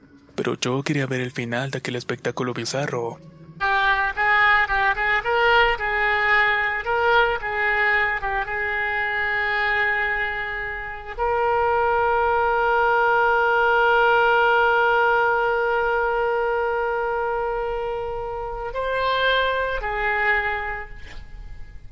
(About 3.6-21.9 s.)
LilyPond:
\new Staff \with { instrumentName = "oboe" } { \time 4/4 \tempo 4 = 111 g'4 gis'4 g'8 gis'8 ais'4 | gis'2 ais'4 gis'4~ | gis'8 g'8 gis'2.~ | gis'2 ais'2~ |
ais'1~ | ais'1~ | ais'1 | c''2 gis'2 | }